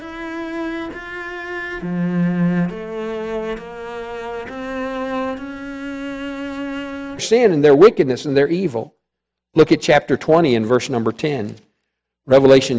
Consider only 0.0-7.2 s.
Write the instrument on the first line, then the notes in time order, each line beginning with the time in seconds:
cello
0.00 E4
0.93 F4
1.81 F3
2.69 A3
3.57 A#3
4.49 C4
5.37 C#4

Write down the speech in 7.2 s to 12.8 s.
sin and their wickedness and their evil. Look at chapter 20 and verse number 10. Revelation